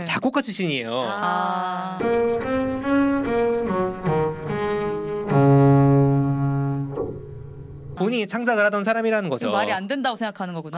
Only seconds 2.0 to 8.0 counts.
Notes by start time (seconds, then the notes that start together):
2.00 A#3
2.43 C4
2.82 C#4
3.25 A#3
3.67 F#3
4.06 D#3
4.48 G#3
5.30 C#3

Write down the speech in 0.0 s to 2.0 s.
작곡가 출신이에요. 아.